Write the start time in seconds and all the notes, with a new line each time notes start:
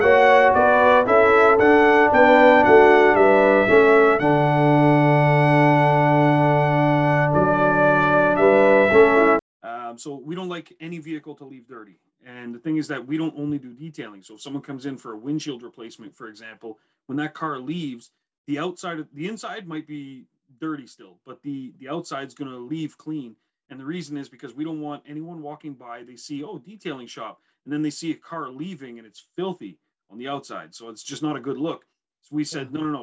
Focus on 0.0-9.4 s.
0.00 A#3 F#4 C#5 F#5
0.53 B3 B4 D5
1.05 C#4 E4 A4 E5
1.58 D4 F#5
2.12 B3 B4 G5
2.63 A3 F#4 F#5
3.13 G3 B4 E5
3.67 A3 C#4 A4
4.19 D3 D4 F#5
7.33 F#3 D5
8.36 G3 B4 E5
8.91 A3 C#4 A4
9.16 E4